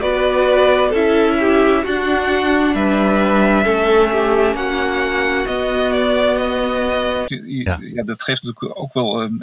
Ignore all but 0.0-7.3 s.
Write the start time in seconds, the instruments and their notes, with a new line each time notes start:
0.00 cello B3, viola F#4, violin B4 D5
0.89 cello C#4, viola E4, violin A4 E5
1.39 violin G4
1.83 cello D4, viola D4, violin F#4 F#5
2.74 cello G3, violin B4 E5
3.64 cello A3, viola C#4, violin A4
4.11 violin G4
4.54 cello A#3, violin F#4 F#5
5.46 cello B3, viola B3, violin D#5
5.91 violin D5
6.36 violin D#5